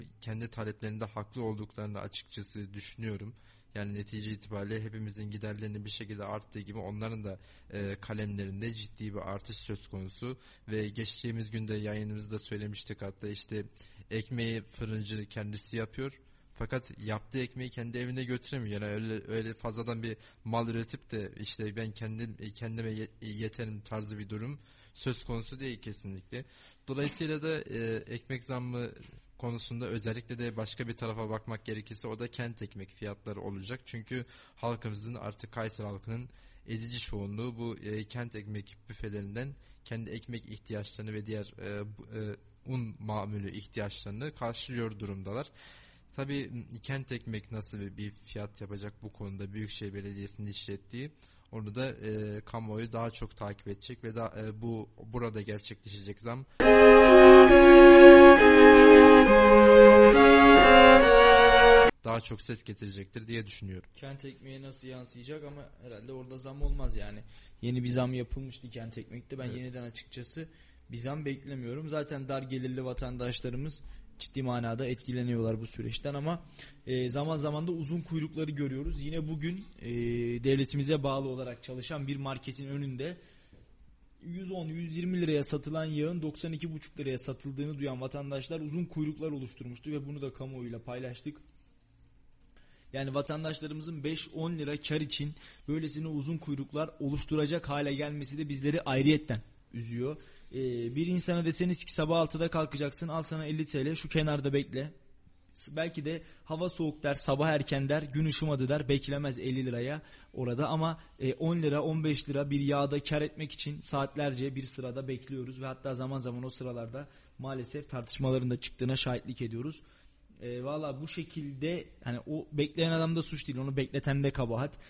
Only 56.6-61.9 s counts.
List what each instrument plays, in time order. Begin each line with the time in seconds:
56.60 cello C4, viola G#4, violin D#5 G#5
57.07 viola F#4
57.47 cello C#4, viola F4, violin C#5
58.36 cello C4, viola D#4, violin G#4
59.25 cello G#3, viola G#4, violin C5
60.12 cello C#4, violin C#5 F5
60.62 cello C4
61.00 cello A#3, viola A#4, violin F#5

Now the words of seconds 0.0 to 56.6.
kendi taleplerinde haklı olduklarını açıkçası düşünüyorum. Yani netice itibariyle hepimizin giderlerinin bir şekilde arttığı gibi onların da e, kalemlerinde ciddi bir artış söz konusu ve geçtiğimiz günde yayınımızda söylemiştik hatta işte ekmeği fırıncı kendisi yapıyor. Fakat yaptığı ekmeği kendi evine götüremiyor. Yani öyle öyle fazladan bir mal üretip de işte ben kendim kendime yeterim tarzı bir durum söz konusu değil kesinlikle. Dolayısıyla da e, ekmek zammı konusunda özellikle de başka bir tarafa bakmak gerekirse o da kent ekmek fiyatları olacak. Çünkü halkımızın artık Kayseri halkının ezici çoğunluğu bu e, kent ekmek büfelerinden kendi ekmek ihtiyaçlarını ve diğer e, e, un mamülü ihtiyaçlarını karşılıyor durumdalar. Tabii kent ekmek nasıl bir fiyat yapacak bu konuda Büyükşehir Belediyesi'nin işlettiği onu da e, kamuoyu daha çok takip edecek ve da, e, bu burada gerçekleşecek zam